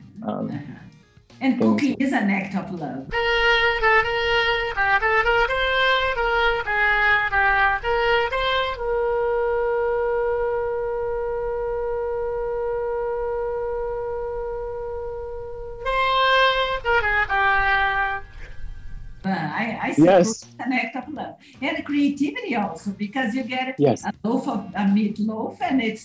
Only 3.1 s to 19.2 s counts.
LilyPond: \new Staff \with { instrumentName = "oboe" } { \time 4/4 \tempo 4 = 127 ais'4. a'8 ais'4. g'8 | a'8 ais'8 c''4. ais'4 gis'8~ | gis'4 g'4 ais'4 c''4 | ais'1~ |
ais'1~ | ais'1~ | ais'2. c''4~ | c''4 ais'8 gis'8 g'2 | }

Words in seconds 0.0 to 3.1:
um, and cooking is an act of love.